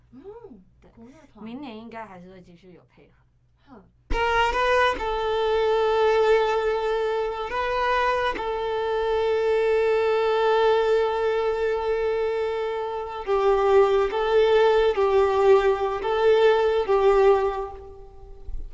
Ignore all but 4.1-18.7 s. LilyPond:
\new Staff \with { instrumentName = "violin" } { \time 4/4 \tempo 4 = 141 ais'4 b'4 a'2~ | a'1 | b'2 a'2~ | a'1~ |
a'1~ | a'4. g'2 a'8~ | a'4. g'2~ g'8 | a'2 g'2 | }